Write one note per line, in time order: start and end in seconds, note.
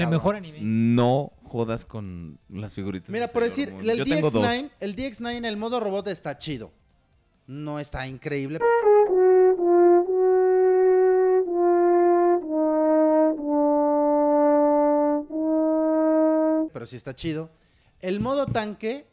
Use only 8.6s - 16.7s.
8.60 8.82 A#4
8.82 9.06 G#4
9.09 9.57 F#4
9.57 10.04 F4
10.05 11.45 F#4
11.45 12.40 F4
12.41 13.36 D#4
13.37 15.28 D4
15.29 16.68 D#4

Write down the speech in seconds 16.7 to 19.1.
pero sí está chido. El modo tanque